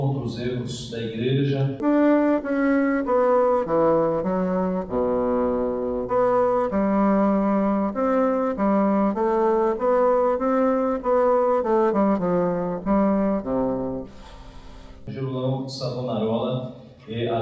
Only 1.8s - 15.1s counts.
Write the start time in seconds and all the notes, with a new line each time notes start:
1.80 D4
2.43 C#4
3.05 B3
3.65 E3
4.23 F#3
4.88 B2
6.07 B3
6.70 G3
7.94 C4
8.56 G3
9.14 A3
9.78 B3
10.38 C4
11.02 B3
11.63 A3
11.92 G3
12.18 F3
12.85 G3
13.42 C3